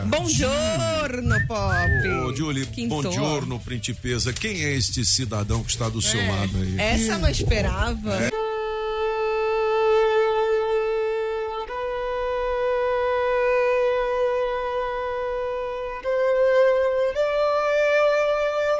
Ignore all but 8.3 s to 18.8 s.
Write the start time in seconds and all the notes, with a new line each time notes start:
8.30 A4
11.68 B4
16.03 C5
17.14 D5